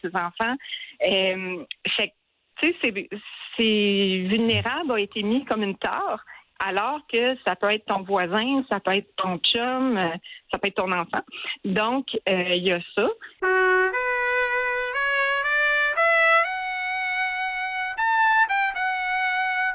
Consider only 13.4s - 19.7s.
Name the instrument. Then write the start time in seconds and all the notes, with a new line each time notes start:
trumpet
13.42 F#4
13.92 B4
14.93 C#5
15.43 D5
15.96 E5
16.44 F#5
17.97 A5
18.48 G5
18.74 F#5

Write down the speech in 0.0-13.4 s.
de ses enfants. Euh, fait c'est vulnérable a été mis comme une tare, alors que ça peut être ton voisin, ça peut être ton chum, euh, ça peut être ton enfant. Donc, euh, il y a ça.